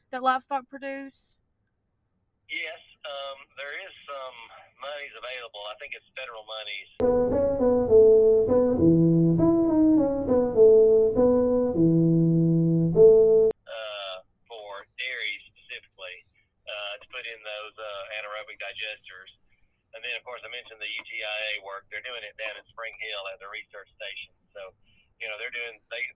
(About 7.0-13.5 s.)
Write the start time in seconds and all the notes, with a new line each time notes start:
7.00 B3
7.31 C#4
7.59 B3
7.88 A3
8.48 B3
8.78 E3
9.38 E4
9.68 D#4
9.97 C#4
10.28 B3
10.55 A3
11.15 B3
11.74 E3
12.94 A3